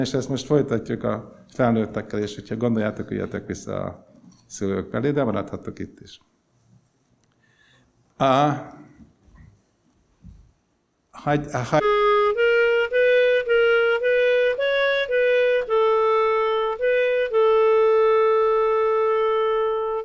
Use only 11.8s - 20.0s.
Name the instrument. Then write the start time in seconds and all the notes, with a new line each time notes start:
clarinet
11.80 G#4
12.35 A#4
12.90 B4
13.45 A#4
14.00 B4
14.57 C#5
15.09 B4
15.67 A4
16.78 B4
17.30 A4